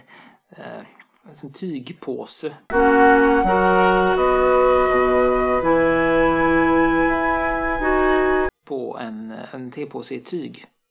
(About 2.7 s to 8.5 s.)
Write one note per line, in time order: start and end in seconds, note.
2.70 3.43 A#3
2.70 3.45 C#4
2.70 3.42 F#4
2.70 4.16 F#5
3.43 4.15 F#3
3.43 5.62 F#4
3.43 4.17 A#4
4.16 4.88 B3
4.16 8.49 B4
4.16 5.61 D#5
4.89 5.61 B2
5.62 7.06 E3
5.62 7.79 E4
5.62 8.49 G#5
7.08 7.79 E4
7.79 8.49 D#4
7.79 8.49 F#4